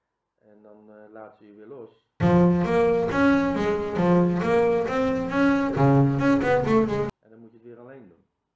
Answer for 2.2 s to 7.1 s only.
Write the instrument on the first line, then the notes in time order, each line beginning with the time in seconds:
double bass
2.21 F3
2.64 A#3
3.11 C#4
3.55 G#3
3.97 F3
4.42 A#3
4.87 C4
5.30 C#4
5.76 C#3
6.18 C#4
6.42 B3
6.65 A3
6.87 G#3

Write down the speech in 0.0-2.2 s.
En dan eh laat ze je weer los.